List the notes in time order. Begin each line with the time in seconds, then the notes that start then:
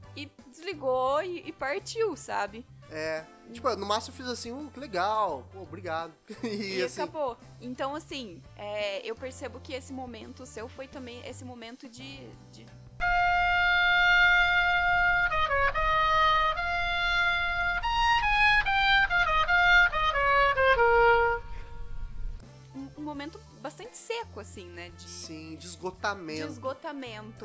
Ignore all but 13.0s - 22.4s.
13.00 F5
15.30 D#5
15.49 C#5
15.74 D#5
16.55 F5
17.82 A#5
18.22 G#5
18.65 G5
19.09 F5
19.25 D#5
19.47 F5
19.92 D#5
20.13 C#5
20.55 C5
20.76 A#4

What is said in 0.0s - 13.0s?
E desligou e, e partiu, sabe? É, tipo, no máximo eu fiz assim, uh, que legal, pô, obrigado. e, e assim... acabou. Então, assim, é, eu percebo que esse momento seu foi também esse momento de, de